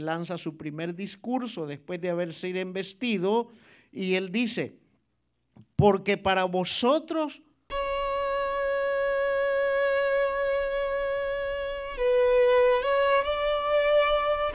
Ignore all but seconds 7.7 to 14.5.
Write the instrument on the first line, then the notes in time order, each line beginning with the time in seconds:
violin
7.70 C#5
11.97 B4
12.82 C#5
13.24 D5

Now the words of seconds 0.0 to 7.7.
lanza su primer discurso después de haber sido investido, y él dice, porque para vosotros